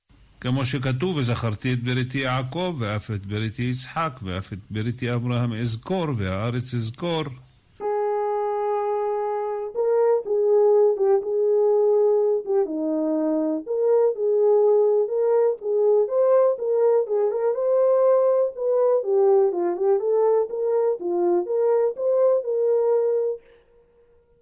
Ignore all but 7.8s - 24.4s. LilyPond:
\new Staff \with { instrumentName = "horn" } { \time 4/4 \tempo 4 = 123 gis'1 | ais'4 gis'4. g'8 gis'4~ | gis'4. g'8 dis'2 | ais'4 gis'2 ais'4 |
gis'4 c''4 ais'4 gis'8 ais'8 | c''2 b'4 g'4 | f'8 g'8 a'4 ais'4 f'4 | ais'4 c''4 ais'2 | }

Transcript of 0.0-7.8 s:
כמו שכתוב, וזכרתי את בריתי יעקב, ואף את בריתי יצחק, ואף את בריתי אברהם אזכור, והארץ אזכור.